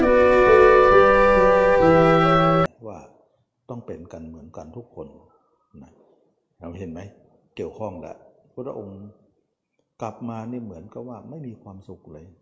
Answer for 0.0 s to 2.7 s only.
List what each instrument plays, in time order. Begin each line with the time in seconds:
0.00 tuba B3, cello F#4, horn B4, oboe D5
0.46 tuba A3
0.90 tuba G3, cello G4
1.34 tuba F#3
1.79 tuba E3, oboe E5
2.22 horn C#5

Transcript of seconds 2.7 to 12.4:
ว่าต้องเป็นกันเหมือนกันทุกคนนะเราเห็นไหมเกี่ยวข้องแหละพระองค์กลับมานี่เหมือนกับว่าไม่มีความสุขเลย